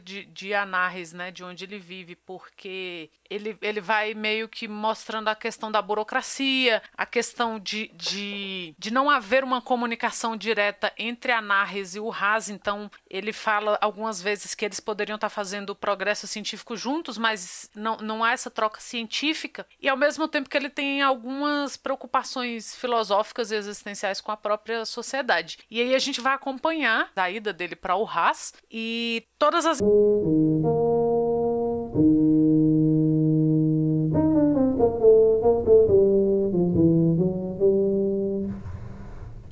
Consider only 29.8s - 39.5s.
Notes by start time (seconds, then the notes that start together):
29.80 G#3
30.22 D#3
30.63 A#3
31.94 D#3
34.13 D#4
34.34 D4
34.54 C4
34.79 A#3
34.99 A3
35.42 A#3
35.65 A3
35.88 G3
36.52 F3
36.74 E3
37.18 F#3
37.59 G3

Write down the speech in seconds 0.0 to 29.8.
de, de Anarres, né, de onde ele vive, porque ele, ele vai meio que mostrando a questão da burocracia, a questão de, de, de não haver uma comunicação direta entre Anarres e o Haas, então ele fala algumas vezes que eles poderiam estar fazendo o progresso científico juntos, mas não, não há essa troca científica. E ao mesmo tempo que ele tem algumas preocupações filosóficas e existenciais com a própria sociedade. E aí a gente vai acompanhar a ida dele para o Haas e todas as